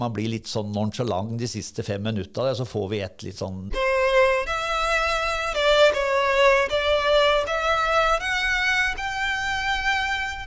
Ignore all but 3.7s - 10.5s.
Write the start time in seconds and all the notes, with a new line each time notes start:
3.74 C5
4.46 E5
5.54 D5
5.93 C#5
6.69 D5
7.46 E5
8.20 F#5
8.97 G5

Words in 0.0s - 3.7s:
Man blir litt sånn nonchalant de siste fem minutta, så får vi et litt sånn